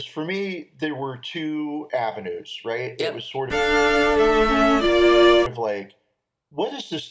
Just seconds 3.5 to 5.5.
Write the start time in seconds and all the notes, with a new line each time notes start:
3.50 D4 A4 F5
4.18 A3 E5
4.48 C#4
4.79 A#3 F4 D5